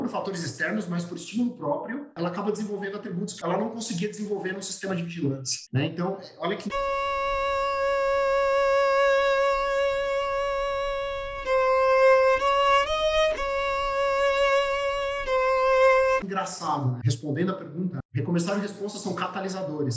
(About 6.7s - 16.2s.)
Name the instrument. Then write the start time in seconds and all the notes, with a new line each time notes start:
violin
6.70 C#5
11.45 C5
12.39 C#5
12.86 D#5
13.36 C#5
15.25 C5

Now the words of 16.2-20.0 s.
engraçado, né? respondendo a pergunta, recomeçar e resposta são catalisadores,